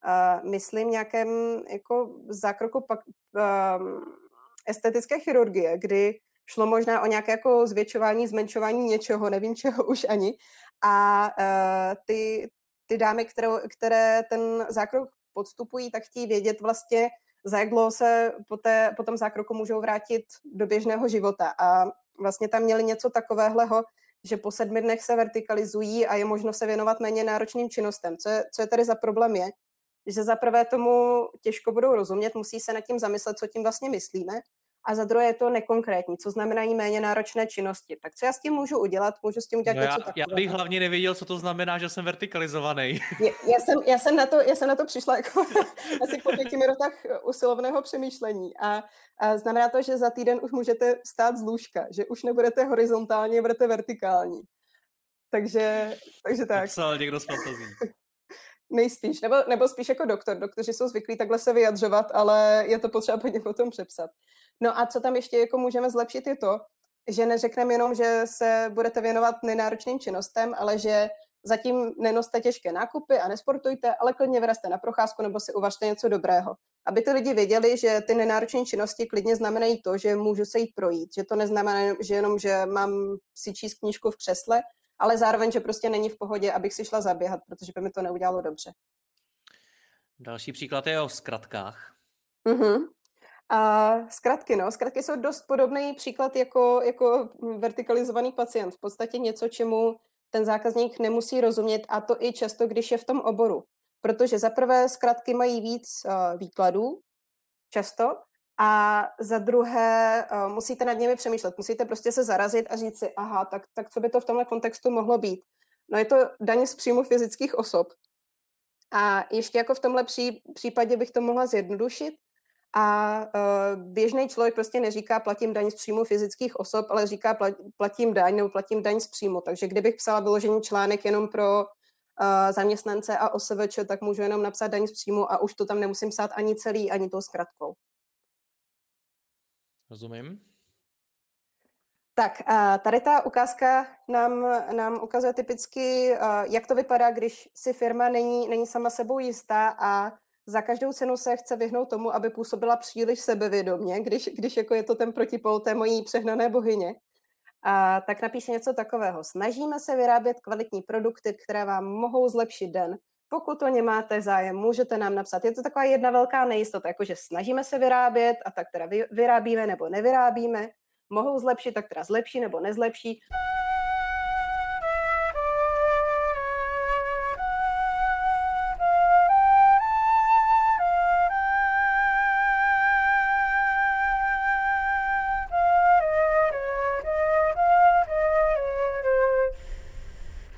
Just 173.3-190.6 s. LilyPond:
\new Staff \with { instrumentName = "flute" } { \time 4/4 \tempo 4 = 118 fis''2. e''4 | d''2 cis''2 | fis''2~ fis''8. f''4 g''16~ | g''8. a''2 f''4 g''16~ |
g''1~ | g''1 | f''4 dis''4 cis''4 dis''4 | f''4 dis''4 cis''4 c''4 | }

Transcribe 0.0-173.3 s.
myslím, nějakém jako zákroku pak, estetické chirurgie, kdy šlo možná o nějaké jako zvětšování, zmenšování něčeho, nevím čeho už ani. A ty, ty dámy, které, které ten zákrok podstupují, tak chtějí vědět vlastně, za jak dlouho se po, té, po tom zákroku můžou vrátit do běžného života. A vlastně tam měli něco takového, že po sedmi dnech se vertikalizují a je možno se věnovat méně náročným činnostem. Co je, co je tady za problém je, že za prvé tomu těžko budou rozumět, musí se nad tím zamyslet, co tím vlastně myslíme a za druhé je to nekonkrétní, co znamenají méně náročné činnosti. Tak co já s tím můžu udělat? Můžu s tím udělat no něco já, takového. Já bych hlavně nevěděl, co to znamená, že jsem vertikalizovaný. Já, já, jsem, já, jsem, na to, já jsem na to přišla jako asi po pěti minutách usilovného přemýšlení a, a znamená to, že za týden už můžete stát z lůžka, že už nebudete horizontálně, budete vertikální. Takže, takže tak. Psal někdo z fantazí. Nejspíš, nebo, nebo spíš jako doktor. Doktoři jsou zvyklí takhle se vyjadřovat, ale je to potřeba po potom přepsat. No a co tam ještě jako můžeme zlepšit je to, že neřekneme jenom, že se budete věnovat nenáročným činnostem, ale že zatím nenoste těžké nákupy a nesportujte, ale klidně vyraste na procházku nebo si uvařte něco dobrého. Aby ty lidi věděli, že ty nenáročné činnosti klidně znamenají to, že můžu se jít projít, že to neznamená, že jenom, že mám si číst knížku v křesle, ale zároveň, že prostě není v pohodě, abych si šla zaběhat, protože by mi to neudělalo dobře. Další příklad je o zkratkách. Uh-huh. A zkratky, no, zkratky jsou dost podobný příklad jako, jako vertikalizovaný pacient. V podstatě něco, čemu ten zákazník nemusí rozumět a to i často, když je v tom oboru. Protože za prvé zkratky mají víc uh, výkladů, často, a za druhé uh, musíte nad nimi přemýšlet. Musíte prostě se zarazit a říct si, aha, tak, tak co by to v tomhle kontextu mohlo být? No je to daň z příjmu fyzických osob. A ještě jako v tomhle pří, případě bych to mohla zjednodušit. A uh, běžný člověk prostě neříká platím daň z příjmu fyzických osob, ale říká platím daň nebo platím daň z příjmu. Takže kdybych psala vyložený článek jenom pro uh, zaměstnance a OSVČ, tak můžu jenom napsat daň z příjmu a už to tam nemusím psát ani celý, ani tou zkratkou. Rozumím. Tak, tady ta ukázka nám, nám ukazuje typicky, jak to vypadá, když si firma není, není sama sebou jistá a za každou cenu se chce vyhnout tomu, aby působila příliš sebevědomě, když, když jako je to ten protipol té mojí přehnané bohyně. A tak napíše něco takového. Snažíme se vyrábět kvalitní produkty, které vám mohou zlepšit den. Pokud o ně máte zájem, můžete nám napsat. Je to taková jedna velká nejistota, jakože snažíme se vyrábět a tak teda vyrábíme nebo nevyrábíme mohou zlepšit, tak teda zlepší nebo nezlepší.